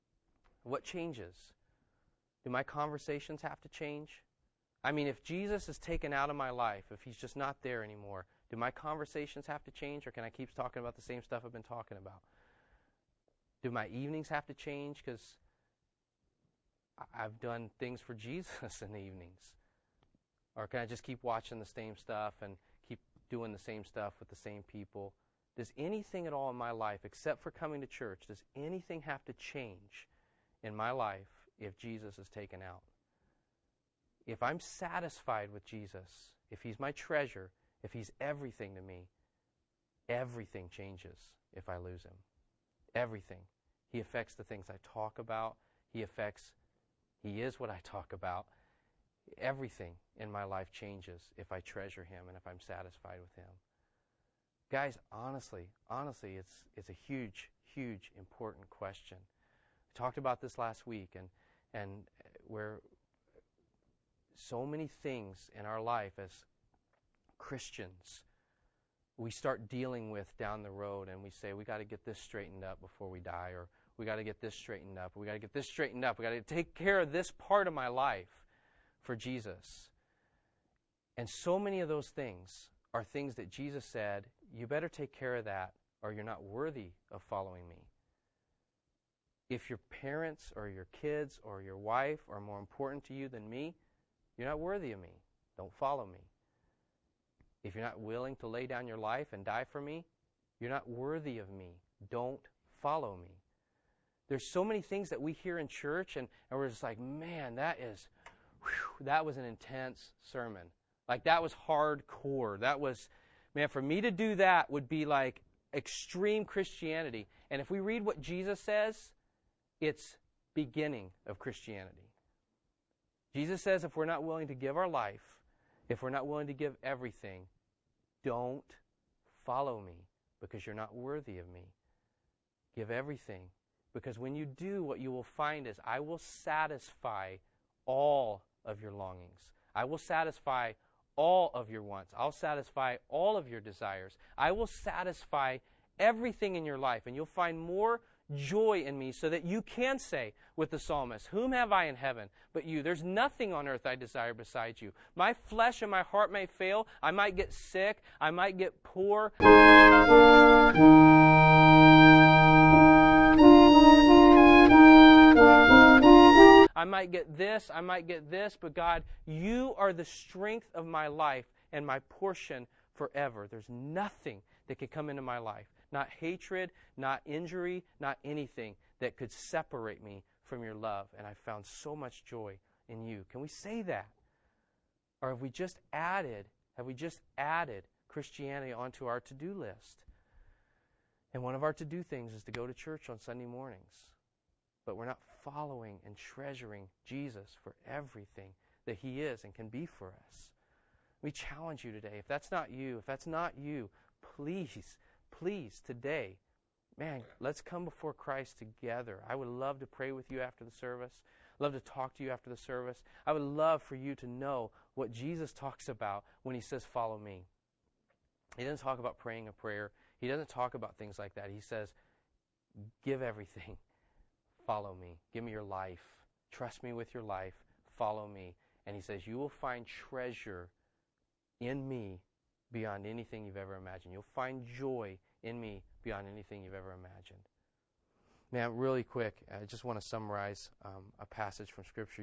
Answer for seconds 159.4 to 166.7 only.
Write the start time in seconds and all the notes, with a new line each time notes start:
159.40 G#3 D#4 C5 G#5
159.91 F5
160.06 A#3 D4 A#4
160.73 D#3 D#4 G5
162.72 D#4
163.37 D4 F4 A#5
163.70 D#4
164.03 F4
164.36 G#5
164.69 D#4 G5
165.35 A#3 D4 F5
165.66 C4 D#4
166.00 D4 F4 A#5
166.33 E4 G4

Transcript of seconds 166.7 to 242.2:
I might get this. I might get this. But God, you are the strength of my life and my portion forever. There's nothing that could come into my life. Not hatred, not injury, not anything that could separate me from your love. And I found so much joy in you. Can we say that? Or have we just added, have we just added Christianity onto our to do list? And one of our to do things is to go to church on Sunday mornings. But we're not following and treasuring Jesus for everything that He is and can be for us. We challenge you today. If that's not you, if that's not you, please, please, today, man, let's come before Christ together. I would love to pray with you after the service love to talk to you after the service. I would love for you to know what Jesus talks about when he says, Follow me. He doesn't talk about praying a prayer, he doesn't talk about things like that. He says, Give everything, follow me. Give me your life. Trust me with your life. Follow me. And he says, You will find treasure in me beyond anything you've ever imagined. You'll find joy in me beyond anything you've ever imagined. Now, really quick, I just want to summarize um, a passage from Scripture.